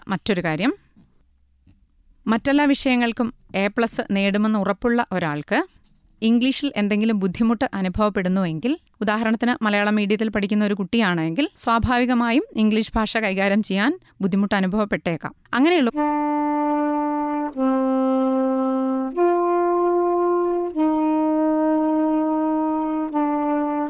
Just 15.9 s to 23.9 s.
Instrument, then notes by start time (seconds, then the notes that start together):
saxophone
15.90 D4
17.53 C4
19.12 F4
20.71 D#4
23.10 D4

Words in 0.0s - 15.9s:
മറ്റൊരു കാര്യം. മറ്റെല്ലാ വിഷയങ്ങൾക്കും എ പ്ലസ് നേടുമെന്ന് ഉറപ്പുള്ള ഒരാൾക്ക് ഇംഗ്ലീഷിൽ എന്തെങ്കിലും ബുദ്ധിമുട്ട് അനുഭവപ്പെടുന്നുവെങ്കിൽ ഉദാഹരണത്തിന് മലയാളം മീഡിയത്തിൽ പഠിക്കുന്ന ഒരു കുട്ടിയാണെങ്കിൽ സ്വാഭാവികമായും ഇംഗ്ലീഷ് ഭാഷ കൈകാര്യം ചെയ്യാൻ ബുദ്ധിമുട്ട് അനുഭവപ്പെട്ടേക്കാം. അങ്ങനെയുള്ള